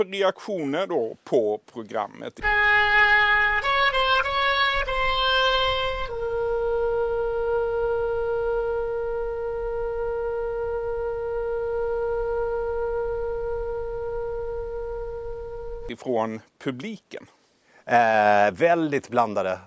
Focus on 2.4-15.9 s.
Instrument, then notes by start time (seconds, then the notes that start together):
oboe
2.43 G#4
3.62 C#5
3.92 C5
4.23 C#5
4.86 C5
6.08 A#4